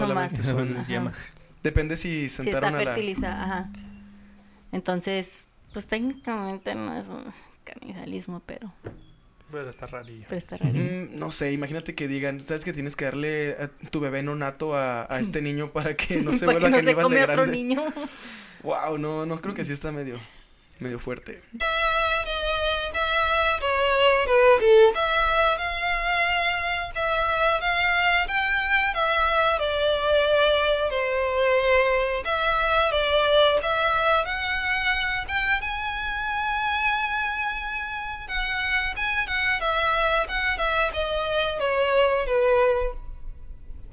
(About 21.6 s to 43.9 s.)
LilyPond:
\new Staff \with { instrumentName = "violin" } { \time 4/4 \tempo 4 = 90 e''4 dis''4 e''4 cis''4 | b'8 a'8 e''4 f''2 | e''4 f''4 g''4 e''4 | d''2 c''2 |
e''4 d''4 e''4 fis''4~ | fis''8 g''8 gis''2.~ | gis''4 fis''4 gis''8 fis''8 e''4 | fis''8 e''8 dis''4 cis''4 b'4 | }